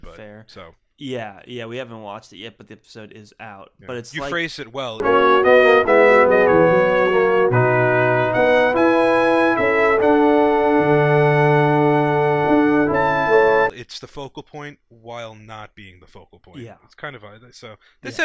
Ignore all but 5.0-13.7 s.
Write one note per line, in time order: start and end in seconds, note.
5.00 5.44 A#3
5.00 5.41 C#4
5.00 5.85 F#4
5.00 5.43 C#5
5.43 5.84 B3
5.43 5.63 B3
5.43 5.85 D#5
5.63 5.83 A#3
5.84 6.26 G#3
5.84 7.10 B3
5.84 6.06 E4
5.84 6.27 E5
6.08 6.26 F#4
6.26 6.47 F#3
6.26 6.67 G#4
6.26 6.46 D#5
6.46 6.70 E3
6.46 7.50 C#5
6.67 7.50 F#3
6.67 8.33 F#4
7.10 7.52 A#3
7.50 8.32 B2
7.50 8.73 D#4
7.50 8.33 B4
8.33 8.74 B3
8.33 9.56 B4
8.33 8.74 F#5
8.73 9.97 E4
8.73 9.56 E4
8.73 9.56 G#5
9.56 9.99 C#4
9.56 13.29 A4
9.56 9.98 E5
10.00 10.78 D4
10.00 12.86 D4
10.00 12.91 F#5
10.78 12.43 D3
12.47 12.88 D4
12.86 13.27 C#4
12.86 13.68 E4
12.93 13.70 A5
13.27 13.68 A3
13.27 13.70 C#5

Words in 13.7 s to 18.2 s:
It's the focal point while not being the focal point. Yeah. it's kind of. So this Yeah.